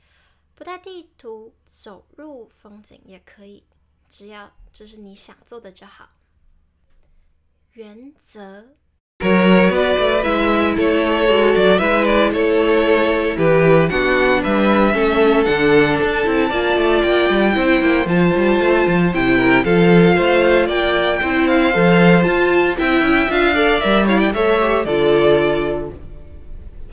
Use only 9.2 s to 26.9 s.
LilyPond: <<
  \new Staff \with { instrumentName = "violin" } { \time 4/4 \tempo 4 = 115 cis''4 d''4 e''4 cis''4~ | cis''8 d''8 e''8 d''8 cis''2 | b'4 fis''4 e''2 | fis''4 a''2 g''4~ |
g''4 a''2 g''4 | f''2 g''4. f''8~ | f''4 a''4 g''4 f''4 | e''8 f''16 g''16 e''4 d''2 | }
  \new Staff \with { instrumentName = "violin" } { \time 4/4 ais'4 b'2 a'4~ | a'4 b'4 a'2 | g'4 fis'4 b'4 a'4~ | a'2 d''2 |
c''2.~ c''8 ais'8 | a'4 c''4 d''4 c''4~ | c''2 e''4. d''8~ | d''8 cis''16 d''16 cis''4 a'2 | }
  \new Staff \with { instrumentName = "viola" } { \time 4/4 fis'2 e'2 | fis'4 e'2.~ | e'4 d'2 cis'4 | d'4. e'8 f'2 |
e'4 f'2 e'4 | f'2. e'4 | a'4 f'4 e'4 f'8 a'8 | ais'8 e'8 a'8 g'8 f'2 | }
  \new Staff \with { instrumentName = "cello" } { \time 4/4 fis4 b8 a8 gis4 a4 | gis8 fis8 gis4 a2 | e4 b4 g4 a4 | d4 d'8 c'8 ais8 a8 ais8 g8 |
c'8 ais8 f8 g8 a8 f8 c4 | f4 a4 ais4 c'4 | f4 f'4 c'8 cis'8 d'4 | g4 a4 d2 | }
>>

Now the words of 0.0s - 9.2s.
不带地图走入风景也可以，只要这是你想做的就好。原则